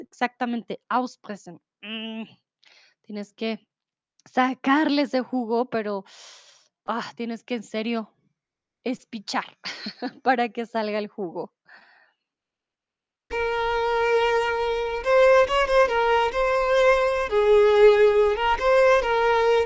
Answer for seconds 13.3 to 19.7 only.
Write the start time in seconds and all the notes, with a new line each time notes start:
13.31 A#4
15.04 C5
15.47 C#5
15.67 C5
15.88 A#4
16.32 C5
17.29 G#4
18.36 A#4
18.59 C5
19.02 A#4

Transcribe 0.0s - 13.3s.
Exactamente, auspressen. Mm, tienes que sacarle ese jugo, pero, ah, tienes que, en serio, espichar para que salga el jugo.